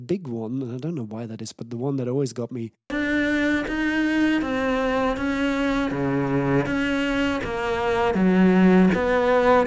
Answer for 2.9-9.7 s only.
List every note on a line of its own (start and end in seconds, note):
2.90 3.65 D4
3.67 4.41 D#4
4.41 5.16 C4
5.16 5.91 C#4
5.91 6.66 C#3
6.66 7.41 C#4
7.44 8.14 A#3
8.14 8.89 F#3
8.94 9.66 B3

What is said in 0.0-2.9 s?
big one, and I don't know why that is, but the one that always got me